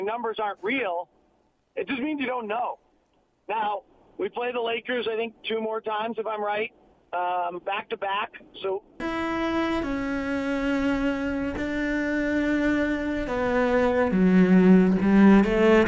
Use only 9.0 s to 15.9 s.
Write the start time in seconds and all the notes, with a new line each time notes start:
9.00 E4
9.83 C#4
11.57 D4
13.27 B3
14.11 F#3
15.01 G3
15.44 A3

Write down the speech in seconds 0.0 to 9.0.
numbers aren't real. It just means you don't know. Now we play the Lakers, I think, two more times if I'm right, back to back. So